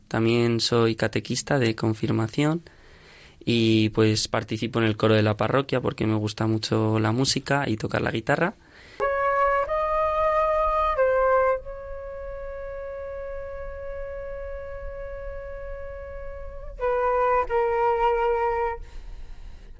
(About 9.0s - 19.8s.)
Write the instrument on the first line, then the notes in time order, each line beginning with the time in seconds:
flute
9.00 C#5
9.66 D#5
10.96 C5
11.58 C#5
16.79 B4
17.48 A#4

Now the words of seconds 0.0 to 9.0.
También soy catequista de confirmación y pues participo en el coro de la parroquia porque me gusta mucho la música y tocar la guitarra